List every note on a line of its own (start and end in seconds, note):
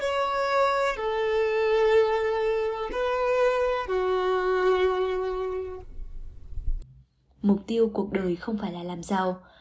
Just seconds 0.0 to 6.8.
0.00 0.96 C#5
0.96 2.89 A4
2.92 3.86 B4
3.86 5.80 F#4